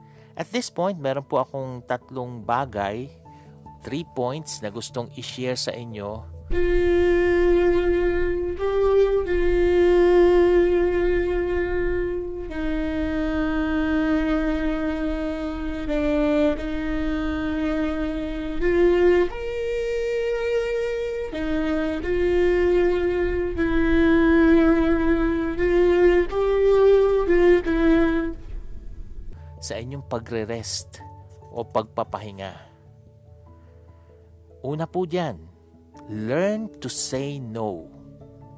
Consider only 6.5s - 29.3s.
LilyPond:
\new Staff \with { instrumentName = "viola" } { \time 4/4 \tempo 4 = 88 f'2. g'4 | f'1~ | f'8. dis'2.~ dis'16~ | dis'4.~ dis'16 d'4 dis'4~ dis'16~ |
dis'4.~ dis'16 f'4 ais'4~ ais'16~ | ais'4.~ ais'16 dis'4 f'4~ f'16~ | f'4 e'2. | f'4 g'4. f'8 e'4 | }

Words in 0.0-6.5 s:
at this point, meron po akong tatlong bagay, three points na gustong i-share sa inyo